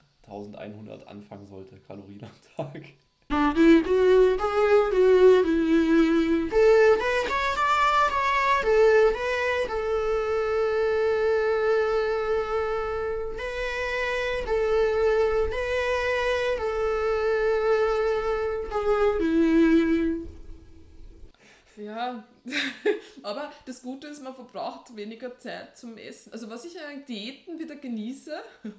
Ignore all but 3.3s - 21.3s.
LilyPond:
\new Staff \with { instrumentName = "viola" } { \time 4/4 \tempo 4 = 113 d'8 e'8 fis'4 gis'4 fis'4 | e'2 a'4 b'8 cis''8 | d''4 cis''4 a'4 b'4 | a'1~ |
a'2. b'4~ | b'4 a'2 b'4~ | b'4 a'2.~ | a'4 gis'4 e'2 | }